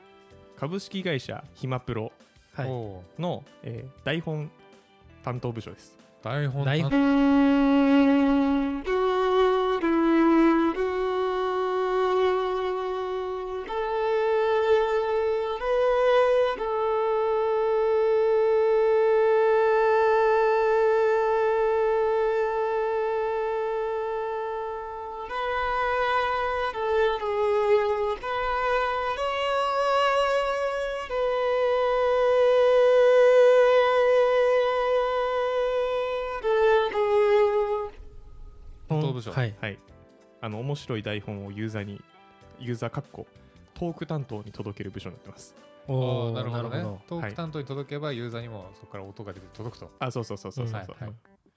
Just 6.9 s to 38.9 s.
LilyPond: \new Staff \with { instrumentName = "violin" } { \time 4/4 \tempo 4 = 62 cis'2 fis'4 e'4 | fis'2. a'4~ | a'4 b'4 a'2~ | a'1~ |
a'2. b'4~ | b'8 a'8 gis'4 b'4 cis''4~ | cis''4 b'2.~ | b'2~ b'8 a'8 gis'4 | }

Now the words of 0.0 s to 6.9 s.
株式会社ひまプロの、えー台本担当部署です。台本台本。